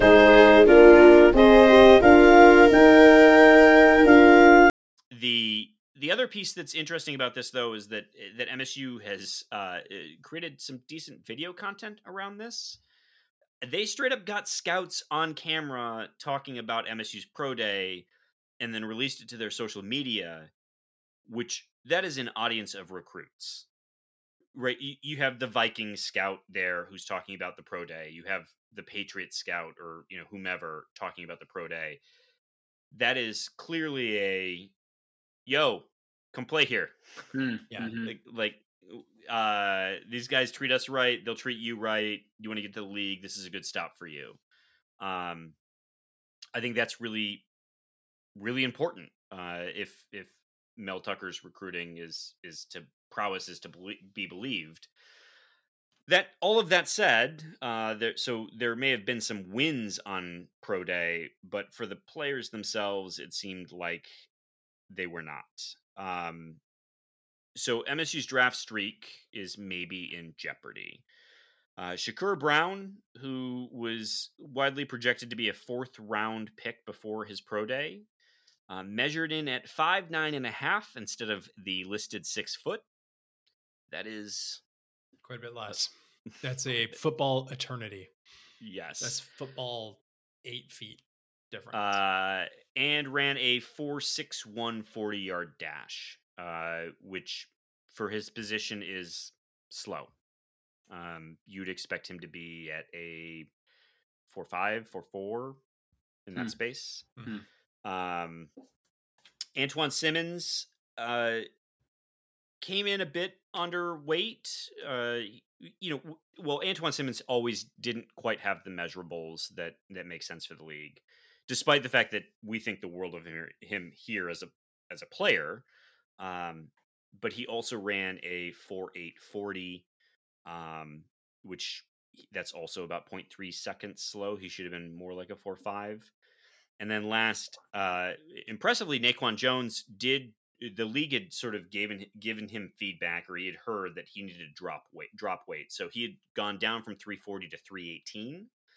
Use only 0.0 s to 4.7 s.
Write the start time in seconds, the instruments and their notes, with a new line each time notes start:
0.00 tuba G#3, horn D#4, viola G#4, clarinet C5
0.66 tuba A#3, horn D4, viola F4, clarinet A#4
1.33 tuba C4, horn G#4, viola C5, clarinet D#5
1.68 horn G4
2.00 tuba D4, horn F4, viola A#4, clarinet F5
2.68 horn D#4, tuba D#4, clarinet G5
4.05 tuba D4, horn F4, clarinet F5